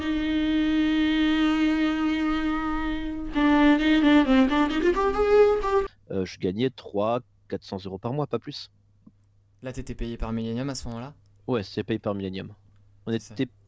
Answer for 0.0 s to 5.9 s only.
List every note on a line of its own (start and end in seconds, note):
0.00 3.32 D#4
3.34 3.79 D4
3.79 4.02 D#4
4.02 4.25 D4
4.25 4.48 C4
4.49 4.70 D4
4.70 4.81 D#4
4.82 4.94 F4
4.94 5.14 G4
5.14 5.59 G#4
5.62 5.85 G4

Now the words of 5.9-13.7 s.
euh, je gagnais 3 400 euros par mois, pas plus. Là, t'étais payé par Millennium à ce moment-là? Ouais, c'est payé par Millennium. On était